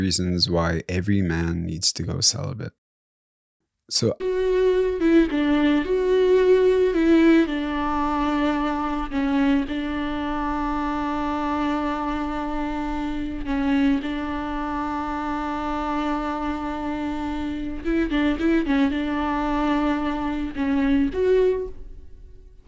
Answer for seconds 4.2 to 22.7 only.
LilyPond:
\new Staff \with { instrumentName = "viola" } { \time 4/4 \tempo 4 = 110 fis'4. e'8 d'4 fis'4~ | fis'4 e'4 d'2~ | d'4 cis'4 d'2~ | d'1~ |
d'4 cis'4 d'2~ | d'1~ | d'4 e'8 d'8 e'8 cis'8 d'4~ | d'2 cis'4 fis'4 | }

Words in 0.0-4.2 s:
reasons why every man needs to go celibate. So,